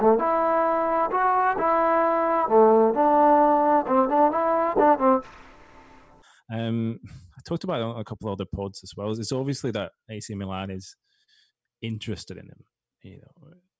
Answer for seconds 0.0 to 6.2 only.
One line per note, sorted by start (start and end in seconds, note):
0.00 0.18 A3
0.18 1.10 E4
1.11 1.57 F#4
1.58 2.48 E4
2.48 2.94 A3
2.94 3.86 D4
3.87 4.08 C4
4.08 4.31 D4
4.31 4.77 E4
4.78 4.98 D4
4.98 5.21 C4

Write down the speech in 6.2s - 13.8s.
Um, I talked about on a couple other pods as well. It's obviously that AC Milan is interested in him, you know,